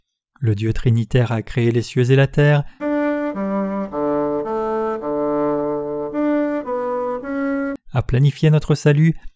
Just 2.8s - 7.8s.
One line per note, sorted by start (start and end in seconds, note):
2.80 3.34 D4
3.34 3.89 G3
3.90 4.44 D3
4.44 4.99 A3
5.00 6.10 D3
6.12 6.64 D4
6.64 7.19 B3
7.22 7.76 C#4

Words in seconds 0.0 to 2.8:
Le Dieu Trinitaire a créé les cieux et la terre,